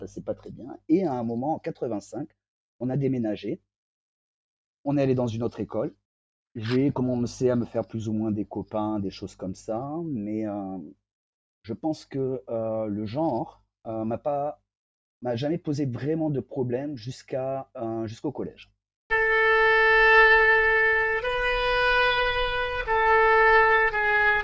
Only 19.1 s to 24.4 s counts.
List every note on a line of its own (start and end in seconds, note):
19.10 21.22 A4
21.22 22.83 B4
22.86 23.92 A4
23.92 24.43 G#4